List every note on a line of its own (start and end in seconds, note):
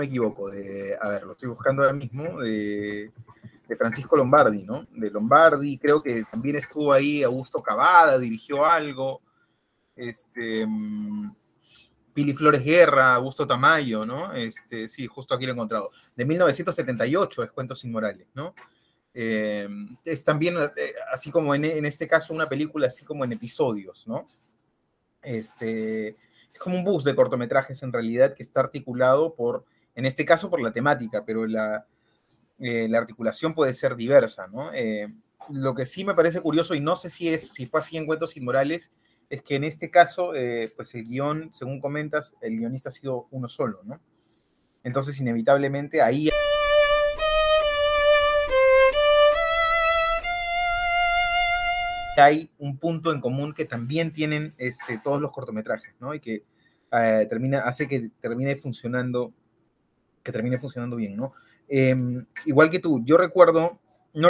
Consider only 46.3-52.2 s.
46.30 47.16 D5
47.18 47.61 D#5
47.61 48.48 D5
48.49 48.92 C5
48.92 49.34 D5
49.34 50.21 E5
50.23 52.17 F5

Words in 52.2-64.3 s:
hay un punto en común que también tienen este, todos los cortometrajes, ¿no? Y que termina, hace que termine funcionando, que termine funcionando bien, ¿no? Em, igual que tú, yo recuerdo, no